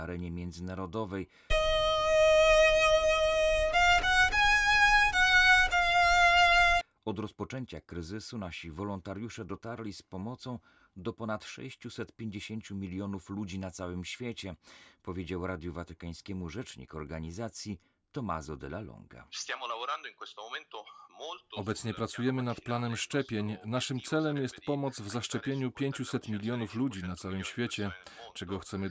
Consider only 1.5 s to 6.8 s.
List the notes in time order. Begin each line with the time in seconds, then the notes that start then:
1.50 D#5
3.72 F5
4.02 F#5
4.31 G#5
5.12 F#5
5.71 F5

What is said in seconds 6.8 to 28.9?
Od rozpoczęcia kryzysu nasi wolontariusze dotarli z pomocą do ponad 650 milionów ludzi na całym świecie, powiedział Radiu Watykańskiemu rzecznik organizacji Tommaso della Longa. Obecnie pracujemy nad planem szczepień. Naszym celem jest pomoc w zaszczepieniu 500 milionów ludzi na całym świecie, czego chcemy